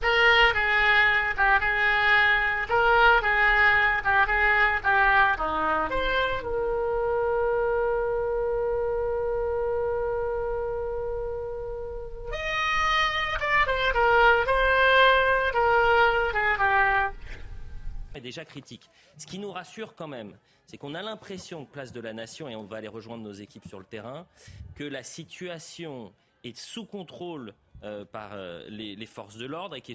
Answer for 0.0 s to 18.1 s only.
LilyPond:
\new Staff \with { instrumentName = "oboe" } { \time 4/4 \tempo 4 = 112 ais'4 gis'4. g'8 gis'4~ | gis'4 ais'4 gis'4. g'8 | gis'4 g'4 dis'4 c''4 | ais'1~ |
ais'1~ | ais'2. dis''4~ | dis''4 d''8 c''8 ais'4 c''4~ | c''4 ais'4. gis'8 g'4 | }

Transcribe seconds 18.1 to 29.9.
est déjà critique. Ce qui nous rassure quand même, c'est qu'on a l'impression, place de la nation, et on va aller rejoindre nos équipes sur le terrain, que la situation est sous contrôle euh, par euh, les, forces de l'ordre et que